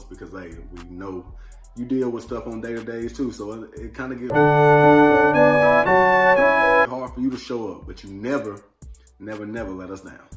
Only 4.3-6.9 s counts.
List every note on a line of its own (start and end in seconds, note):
4.30 4.82 D3
4.30 5.58 D4
4.30 5.34 A4
4.30 5.34 F#5
4.82 5.08 D4
5.10 5.34 C#4
5.34 5.85 B3
5.34 5.85 D5
5.34 5.85 G#5
5.61 5.85 E4
5.85 6.37 F#3
5.85 6.36 F#4
5.85 6.61 C#5
5.85 6.36 A5
6.36 6.85 C#4
6.36 6.85 E4
6.36 6.85 G#5
6.61 6.85 B4